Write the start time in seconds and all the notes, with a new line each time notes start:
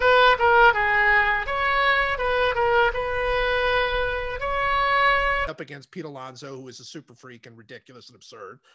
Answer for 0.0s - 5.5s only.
0.00 B4
0.39 A#4
0.73 G#4
1.46 C#5
2.18 B4
2.54 A#4
2.93 B4
4.40 C#5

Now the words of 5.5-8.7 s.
up against Pete Alonso, who is a super freak and ridiculous and absurd.